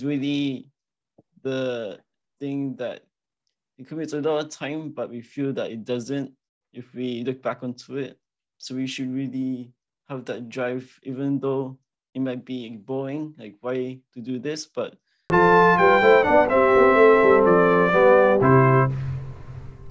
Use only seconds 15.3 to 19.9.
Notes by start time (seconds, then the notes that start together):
15.30 F3 F4 A4 A5
15.77 G3 B4 G5
16.01 A3 E4 C5
16.22 B3 D4 D5 F#5
16.49 C4 G4 E5
16.76 B3
16.94 A3 A4
17.23 G3
17.45 F3 D5
17.92 G3 B3 G4
18.41 C3 E4 C5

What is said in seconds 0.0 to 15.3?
really the thing that it commits a lot of time but we feel that it doesn't if we look back onto it. So we should really have that drive even though it might be boring like why to do this? But